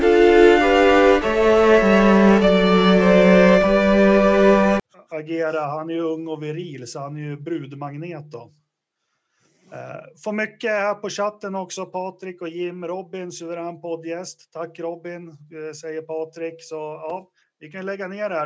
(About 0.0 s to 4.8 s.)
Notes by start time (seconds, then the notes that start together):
0.00 D4 F4 A4 F5
0.60 G4 B4
1.20 A3 A4 C#5 E5
1.81 G3
2.40 F#3 D5
2.99 C5
3.61 G3 G4 B4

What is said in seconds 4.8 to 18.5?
agera. Han är ju ung och viril, så han är ju brudmagnet då. Eh, Får mycket här på chatten också, Patrik och Jim. Robin, suverän poddgäst. Tack Robin, eh, säger Patrik. Så ja, vi kan lägga ner det här.